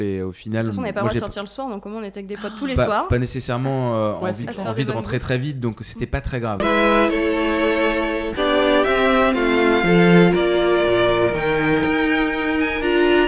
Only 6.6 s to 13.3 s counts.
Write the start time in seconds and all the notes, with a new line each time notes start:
6.60 G#3 E4 B4 E5
7.08 A3 A4 C#5
8.35 B3 D4 G4 D5
8.83 C4 E5
9.34 A3 F4 F5
9.83 F3 F4 A4
10.32 A#3 A#4 D5
10.85 A#2
11.33 D#3 D#4 G5
11.84 D#4
12.59 G#5
12.81 D4 F4 A#5